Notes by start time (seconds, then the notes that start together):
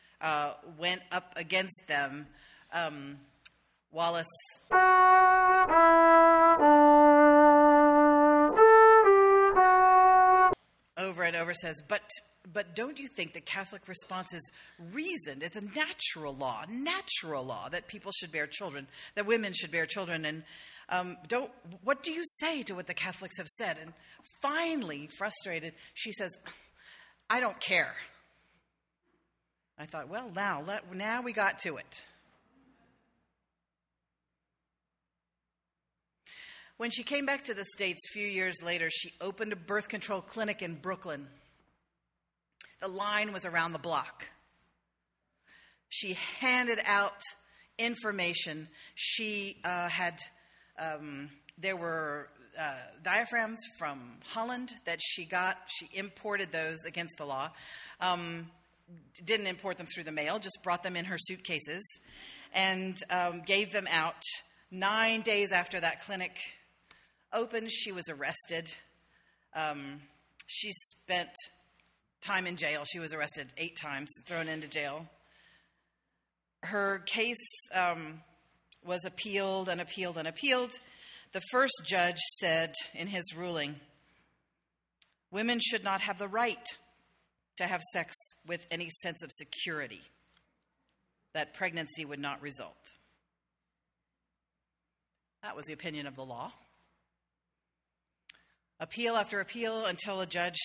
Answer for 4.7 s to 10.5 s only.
4.71 F#4
5.69 E4
6.59 D4
8.56 A4
9.03 G4
9.55 F#4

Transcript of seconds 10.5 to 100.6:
over and over says, but but don't you think the Catholic response is reasoned? It's a natural law, natural law that people should bear children, that women should bear children, and um, don't. What do you say to what the Catholics have said? And finally, frustrated, she says, "I don't care." I thought, well, now let, now we got to it. When she came back to the States a few years later, she opened a birth control clinic in Brooklyn. The line was around the block. She handed out information. She uh, had, um, there were uh, diaphragms from Holland that she got. She imported those against the law. Um, didn't import them through the mail, just brought them in her suitcases and um, gave them out. Nine days after that clinic opened, she was arrested. Um, she spent time in jail. She was arrested eight times, thrown into jail. Her case um, was appealed and appealed and appealed. The first judge said in his ruling women should not have the right to have sex with any sense of security that pregnancy would not result. That was the opinion of the law appeal after appeal until a judge